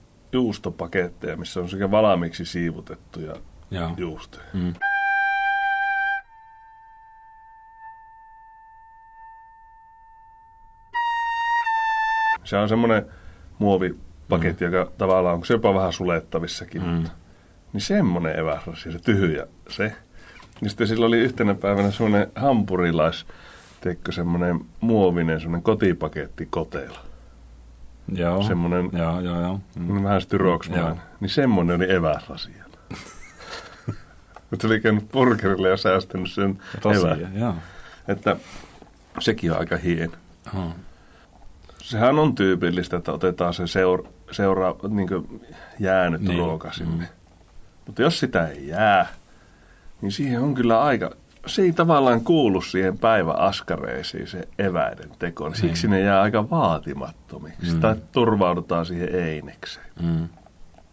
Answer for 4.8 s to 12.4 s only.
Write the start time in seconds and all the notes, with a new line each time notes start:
4.80 G5
6.23 A5
10.93 A#5
11.64 A5